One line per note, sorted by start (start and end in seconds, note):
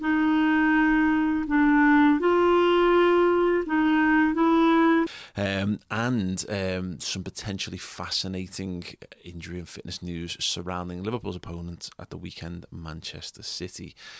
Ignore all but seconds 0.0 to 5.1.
0.00 1.45 D#4
1.47 2.19 D4
2.19 3.64 F4
3.65 4.34 D#4
4.34 5.06 E4